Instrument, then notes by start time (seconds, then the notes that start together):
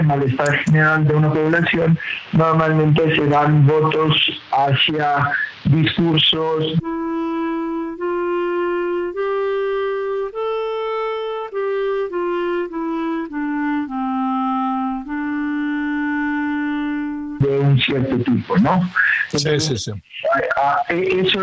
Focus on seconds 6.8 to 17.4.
clarinet
6.80 E4
7.97 F4
9.13 G4
10.32 A4
11.52 G4
12.09 F4
12.68 E4
13.29 D4
13.86 C4
15.05 D4